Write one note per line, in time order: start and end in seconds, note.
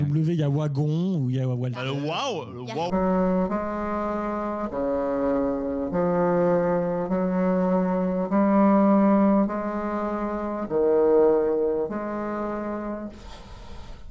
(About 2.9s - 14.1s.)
2.90 3.49 F#3
3.49 4.69 G#3
4.70 5.90 C#3
5.91 7.09 F3
7.09 8.29 F#3
8.29 9.46 G3
9.46 10.66 G#3
10.68 11.88 D#3
11.89 13.09 G#3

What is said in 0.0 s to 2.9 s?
W, il y a Wagon ou il y a Walter. Ah, le rien. waouh,